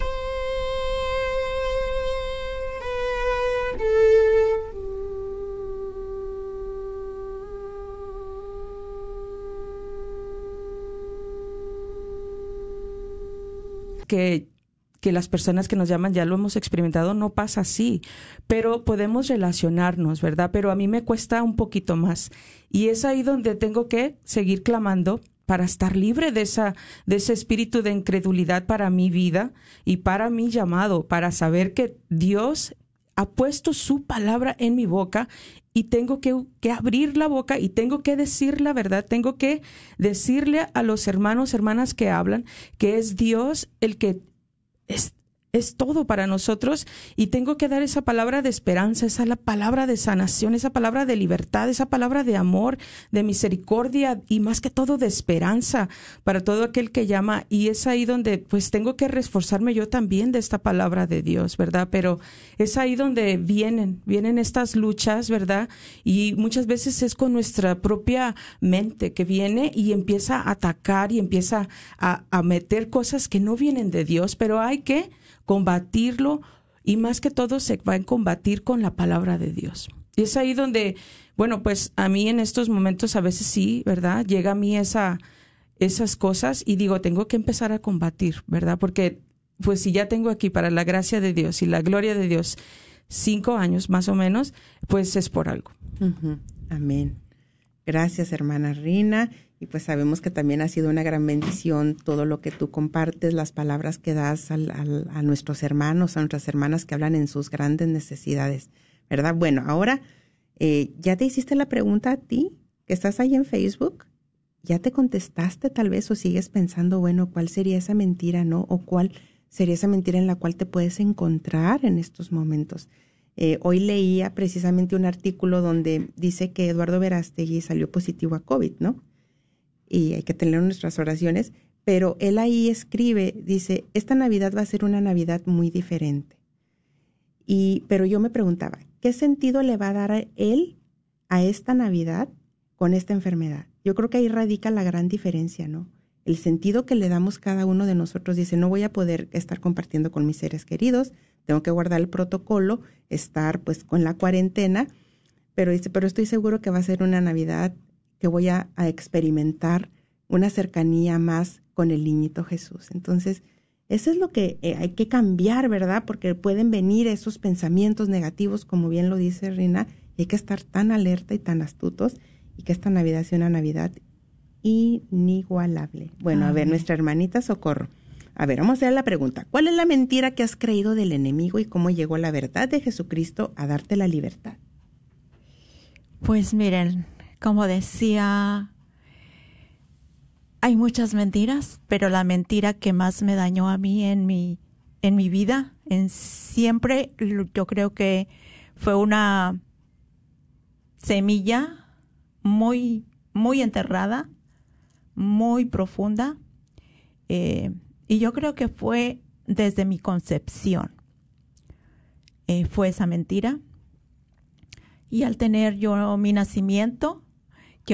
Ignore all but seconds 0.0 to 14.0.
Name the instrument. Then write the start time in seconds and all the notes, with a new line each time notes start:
viola
0.00 C5
2.80 B4
3.78 A4
4.71 G4